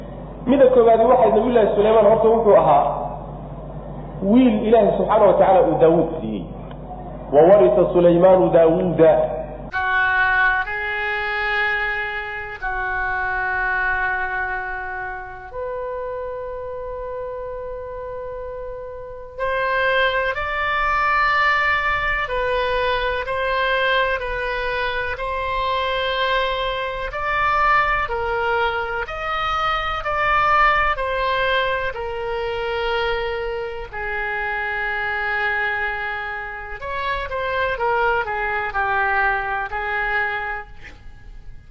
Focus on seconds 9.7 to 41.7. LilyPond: \new Staff \with { instrumentName = "oboe" } { \time 4/4 \tempo 4 = 62 fis'4 gis'2 fis'4~ | fis'2 b'2~ | b'2 c''4 d''4~ | d''4 b'4 c''4 b'4 |
c''2 d''4 ais'4 | dis''4 d''4 c''4 ais'4~ | ais'4 gis'2. | cis''8 c''8 ais'8 gis'8 g'4 gis'4 | }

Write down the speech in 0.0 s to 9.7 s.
Mida koowaadi waxay nabiyullaahi sulaymaan horta wuxuu ahaa wiil ilaahi subxaana wa tacaala uu daawuud siiyey. Wa warisa sulaymaanu daawuuda.